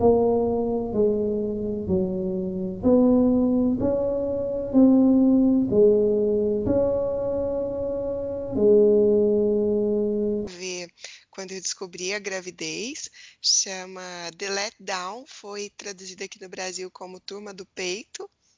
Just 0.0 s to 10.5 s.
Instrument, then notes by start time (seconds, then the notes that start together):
tuba
0.00 A#3
0.93 G#3
1.87 F#3
2.83 B3
3.80 C#4
4.72 C4
5.70 G#3
6.66 C#4
8.55 G#3